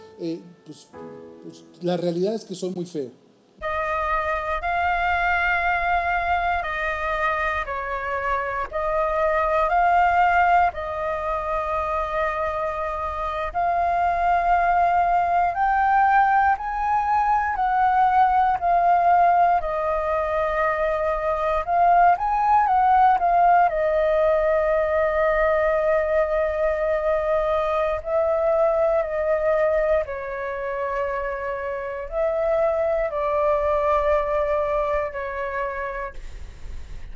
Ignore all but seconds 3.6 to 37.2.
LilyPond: \new Staff \with { instrumentName = "flute" } { \time 4/4 \tempo 4 = 59 dis''4 f''2 dis''4 | cis''4 dis''4 f''4 dis''4~ | dis''4.~ dis''16 f''2 g''16~ | g''8. gis''4 fis''4 f''4 dis''16~ |
dis''4.~ dis''16 f''8 gis''8 fis''8 f''8 dis''16~ | dis''1 | e''4 dis''4 cis''2 | e''4 d''2 cis''4 | }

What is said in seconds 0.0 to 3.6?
eh, pues, pues la realidad es que soy muy feo.